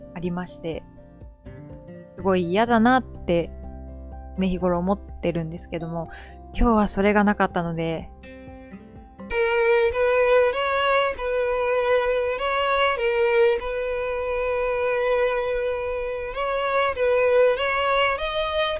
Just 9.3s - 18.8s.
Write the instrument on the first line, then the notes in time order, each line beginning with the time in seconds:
violin
9.30 A#4
9.92 B4
10.52 C#5
11.17 B4
12.38 C#5
12.97 A#4
13.60 B4
16.34 C#5
16.95 B4
17.57 C#5
18.18 D#5